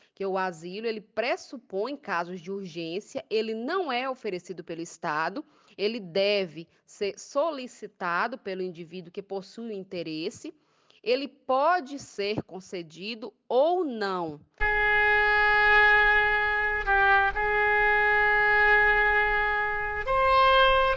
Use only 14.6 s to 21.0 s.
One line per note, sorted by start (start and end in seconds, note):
14.60 16.85 G#4
16.85 17.31 G4
17.34 20.05 G#4
20.05 20.96 C5